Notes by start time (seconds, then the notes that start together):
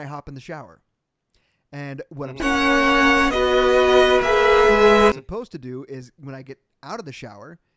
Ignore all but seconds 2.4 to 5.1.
2.40 A#3 C#4 C#5 F#5
3.28 B3 F#4 B4 D#5
4.21 A#3 G#4 E5
4.67 G#3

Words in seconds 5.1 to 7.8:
supposed to do is when I get out of the shower